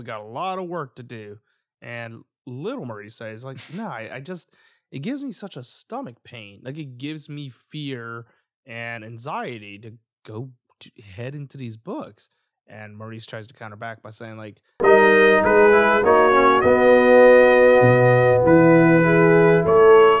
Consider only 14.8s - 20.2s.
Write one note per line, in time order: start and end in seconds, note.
14.80 15.42 G3
14.80 15.71 D#4
14.80 15.40 A#4
14.80 15.43 D#5
15.42 16.03 G#3
15.42 16.02 G#4
15.42 16.04 B4
15.71 16.01 E4
16.03 16.63 A#3
16.03 16.32 D#4
16.03 18.43 F#4
16.03 16.61 C#5
16.32 16.62 C#4
16.61 17.81 B3
16.61 19.02 B3
16.61 18.41 D#5
17.81 18.41 B2
18.44 19.64 E3
18.44 19.04 E4
18.44 19.65 B4
19.02 20.20 E4
19.02 19.63 G#4
19.63 20.20 A3
19.63 20.20 A4
19.63 20.20 C#5